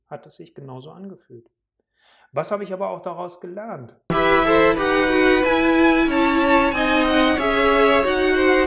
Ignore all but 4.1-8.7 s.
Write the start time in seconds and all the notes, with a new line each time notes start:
4.10 E4 G4 B4 E5
4.44 A4 C5
4.73 D#4 G4 B4 F#5
5.08 F#4
5.44 E4 G#5
6.07 C#4 C#5 A5
6.71 C4 D#4 D#5 G#5
7.08 F#5
7.35 C#4 G#4 C#5 E5
8.03 D#4 F#4 F#5
8.35 C5